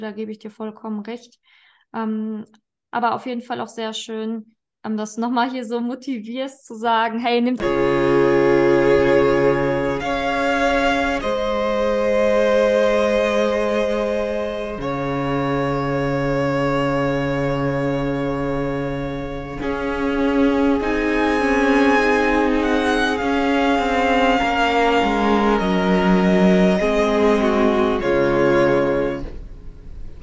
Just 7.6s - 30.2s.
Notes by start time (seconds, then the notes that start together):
7.60 C#3 F4 G#4 C#5
9.97 C#4 G#4 F5
10.04 C#5
11.20 G#3 C5 D#5
14.77 C#3 C#5 F5
19.60 C#4 G#4
20.80 C4 D#4 G#5
21.40 C#4
21.98 D#4
22.62 F#5
23.17 C#4 F5
23.78 C4
24.38 A#3 A#4
25.02 G#3
25.58 F#3 D#5
26.79 G#3 C4 G#4
27.42 F#4
28.00 C#3 G#3 F4 C#5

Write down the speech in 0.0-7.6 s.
da gebe ich dir vollkommen recht. Ähm, aber auf jeden Fall auch sehr schön, ähm, dass du nochmal hier so motivierst zu sagen, hey, nehmt